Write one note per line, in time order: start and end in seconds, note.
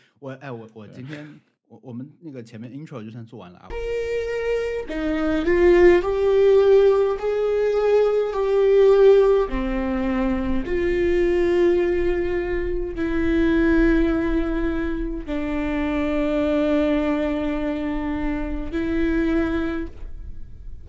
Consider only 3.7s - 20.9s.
3.70 4.85 A#4
4.89 5.45 D#4
5.45 6.02 F4
6.02 7.17 G4
7.18 8.33 G#4
8.33 9.48 G4
9.48 10.63 C4
10.65 12.95 F4
12.95 15.26 E4
15.26 18.71 D4
18.71 19.86 E4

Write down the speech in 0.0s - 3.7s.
我哎，我我今天 我我们那个前面 intro 就算做完了啊。